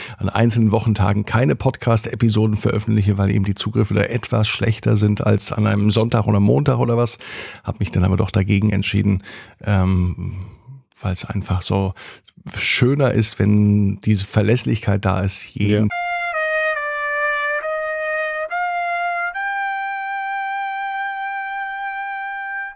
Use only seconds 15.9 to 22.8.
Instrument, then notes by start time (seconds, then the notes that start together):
trumpet
15.90 F5
16.33 D#5
16.75 D5
17.61 D#5
18.49 F5
19.33 G5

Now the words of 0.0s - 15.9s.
an einzelnen Wochentagen keine Podcast-Episoden veröffentliche, weil eben die Zugriffe da etwas schlechter sind als an einem Sonntag oder Montag oder was. Hab mich dann aber doch dagegen entschieden, ähm, weil es einfach so schöner ist, wenn diese Verlässlichkeit da ist, jeden ja.